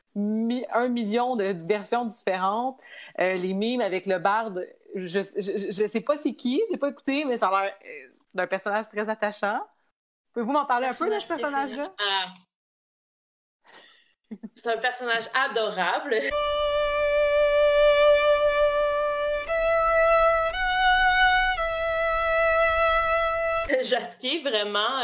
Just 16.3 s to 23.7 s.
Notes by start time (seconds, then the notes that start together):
16.30 D5
19.47 E5
20.52 F#5
21.57 E5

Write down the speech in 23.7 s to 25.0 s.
Jasquier, vraiment.